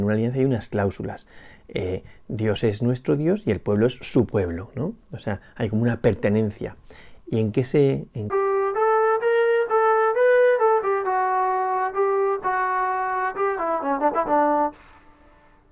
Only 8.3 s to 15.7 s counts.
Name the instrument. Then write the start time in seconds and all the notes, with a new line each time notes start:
trombone
8.30 G4
8.74 A4
9.20 A#4
9.69 A4
10.15 B4
10.59 A4
10.82 G4
11.05 F#4
11.93 G4
12.43 F#4
13.35 G4
13.58 E4
13.81 C#4
14.00 D4
14.14 E4
14.26 D4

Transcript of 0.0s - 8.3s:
una alianza hay unas cláusulas. Eh, Dios es nuestro Dios y el pueblo es su pueblo. ¿no? O sea, hay como una pertenencia. ¿Y en qué, se, en